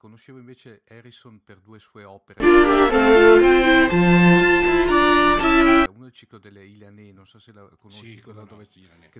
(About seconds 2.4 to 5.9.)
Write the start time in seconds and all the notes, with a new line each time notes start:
2.40 A#3 D4 F4 D5
2.64 G4 E5
2.90 A3 C4 A4 F5
3.14 F4
3.39 C4 C5 G5
3.64 E4
3.89 F3 F4 A5
4.39 F4
4.66 E4
4.86 D4 D5 A#5
5.38 C#4 E4 E5 A5
5.65 G5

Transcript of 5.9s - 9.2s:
Uno è il ciclo delle Ilanee, non so se la conosci, sì, quello dove, che